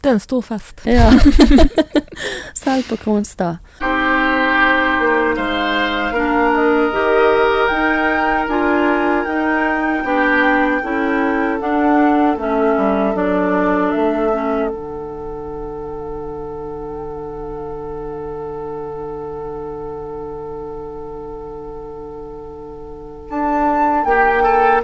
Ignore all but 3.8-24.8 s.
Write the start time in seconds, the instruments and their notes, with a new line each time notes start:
3.80 bassoon C4, clarinet D#4, oboe G4, flute C5
4.98 bassoon A#3
5.35 bassoon G#3, oboe C5, flute F5
6.11 bassoon A#3, clarinet D4, oboe A#4
6.53 flute D#5
6.92 bassoon D#3, clarinet G4
7.67 bassoon D#4, clarinet D#4, flute G5
8.47 bassoon D4, clarinet F4, flute G#5
9.24 bassoon D#4, clarinet D#4, flute G5
10.03 bassoon B3, clarinet D4, oboe G4
10.81 bassoon C#4, clarinet E4, oboe A4
11.58 clarinet D4, bassoon D4, flute F#5
12.36 bassoon A3, clarinet C#4, flute E5
12.76 bassoon G3
13.14 bassoon F#3, clarinet D4, flute D5
13.90 bassoon A3, flute E5
14.32 clarinet C#4
14.68 bassoon D3, clarinet D4, flute F#5
23.29 bassoon D4, flute A5
24.04 bassoon A#3, oboe G4, flute G5
24.42 oboe A4